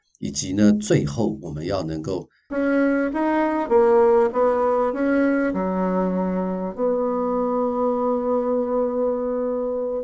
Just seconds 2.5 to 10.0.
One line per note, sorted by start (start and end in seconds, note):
2.50 3.11 C#4
3.13 3.69 D#4
3.69 4.29 A#3
4.32 4.92 B3
4.92 5.53 C#4
5.53 6.75 F#3
6.75 10.03 B3